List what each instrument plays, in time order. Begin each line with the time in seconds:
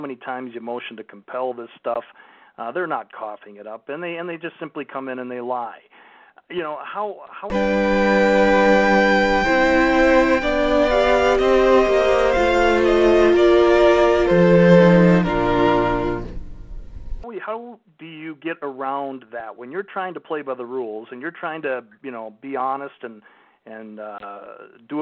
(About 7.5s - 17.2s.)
7.50 cello G3, viola D4, violin B4 G5
9.44 cello C4, viola E4, violin C5
10.42 cello B3, viola D4, violin D5
10.89 viola G4, violin F5
11.38 cello C4, violin C5 D#5
11.85 cello A#3
12.31 cello A3, viola F4, violin F5
12.84 violin D#5
13.31 cello A#3, violin A#4 D5
14.25 cello F3, violin A4 C5
14.79 viola D#4
15.23 cello A#2, viola D4, violin F4 A#4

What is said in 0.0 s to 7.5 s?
many times you motion to compel this stuff, uh, they're not coughing it up, and they and they just simply come in and they lie. You know how how